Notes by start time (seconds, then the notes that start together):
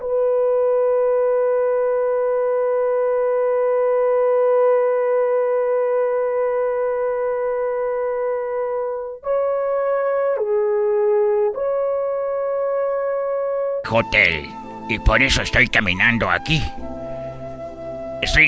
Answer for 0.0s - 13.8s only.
0.00 B4
9.23 C#5
10.37 G#4
11.54 C#5